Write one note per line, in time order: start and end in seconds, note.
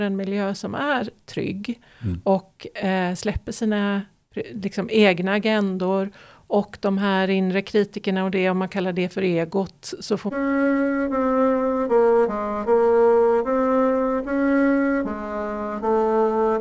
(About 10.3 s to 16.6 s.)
10.30 11.09 C#4
11.10 11.88 C4
11.88 12.27 A#3
12.27 12.65 G#3
12.65 13.44 A#3
13.44 14.23 C4
14.25 15.04 C#4
15.04 15.81 G#3
15.81 16.60 A3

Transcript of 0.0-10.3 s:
en miljö som är trygg mm. och eh, släpper sina liksom, egna agendor och de här inre kritikerna och det, om man kallar det för egot, så får